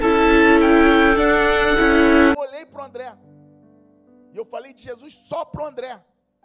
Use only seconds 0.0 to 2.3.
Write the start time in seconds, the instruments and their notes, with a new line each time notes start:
0.00 cello C#4, viola E4, clarinet A4, oboe A5
0.61 oboe G5
1.15 viola D4, cello D4, oboe F#5
1.77 cello C#4, viola E4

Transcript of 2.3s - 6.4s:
Eu olhei para o André. E eu falei de Jesus só para o André.